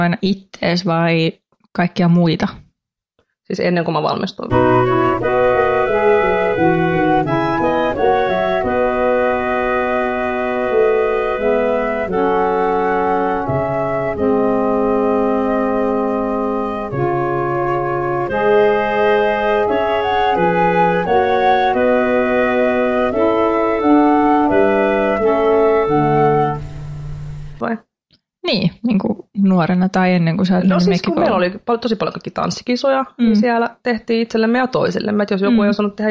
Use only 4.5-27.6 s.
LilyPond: <<
  \new Staff \with { instrumentName = "flute" } { \time 4/4 \tempo 4 = 87 b'8 cis''8 dis''4 e''4 fis''4 | gis''4 fis''8 e''8 dis''2~ | dis''2 e''4 fis''4~ | fis''4 e''4 dis''2~ |
dis''2 cis''2 | dis''2 e''8 fis''8 gis''4 | fis''4 dis''2 e''4 | fis''4 e''2 fis''4 | }
  \new Staff \with { instrumentName = "clarinet" } { \time 4/4 fis'4 b'2. | e''8 dis''8 cis''4 b'2~ | b'2. a'4~ | a'4 gis'2.~ |
gis'1 | c''2 cis''4 b'4 | cis''4 b'2 a'4~ | a'4 b'4 a'2 | }
  \new Staff \with { instrumentName = "saxophone" } { \time 4/4 dis'8 e'8 fis'4 gis'4 fis'4 | e'4 fis'2.~ | fis'2 b4 cis'4~ | cis'2 c'2~ |
c'2 f'2 | gis'1 | fis'2. e'4 | d'2 cis'4 a4 | }
  \new Staff \with { instrumentName = "tuba" } { \time 4/4 b,4 b8 ais8 gis8 fis8 e8 dis8 | cis8 b8 ais8 fis8 b2~ | b4 a4 gis4 fis4~ | fis4 cis4 gis2~ |
gis2 cis2 | gis2 cis'4 f4 | ais4 b2 cis'4 | d'4 g4 a4 d4 | }
>>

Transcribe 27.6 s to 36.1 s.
vai? Niin, niin kuin nuorena tai ennen kuin sä No siis kun meillä oli tosi paljon kaikki tanssikisoja, mm. Mm. niin siellä tehtiin itsellemme ja toisillemme. Että jos joku Mm. ei osannut tehdä